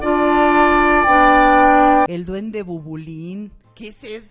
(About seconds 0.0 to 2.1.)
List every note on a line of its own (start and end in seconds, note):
0.00 1.05 D4
0.00 1.06 F4
0.00 2.06 D5
0.00 1.02 A5
1.02 2.06 B3
1.02 2.06 D4
1.02 2.06 G5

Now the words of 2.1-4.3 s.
El duende bubulín. ¿Qué es eso?